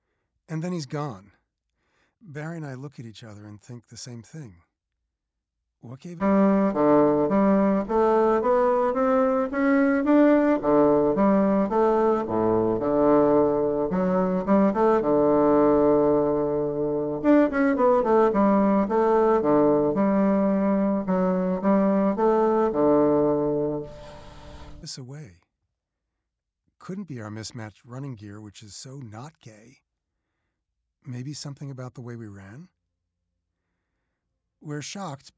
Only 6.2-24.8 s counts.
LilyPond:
\new Staff \with { instrumentName = "bassoon" } { \time 4/4 \tempo 4 = 109 g4 d4 g4 a4 | b4 c'4 cis'4 d'4 | d4 g4 a4 a,4 | d2 fis4 g8 a8 |
d1 | d'8 cis'8 b8 a8 g4 a4 | d4 g2 fis4 | g4 a4 d2 | }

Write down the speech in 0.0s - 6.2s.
And then he's gone. Barry and I look at each other and think the same thing. What gave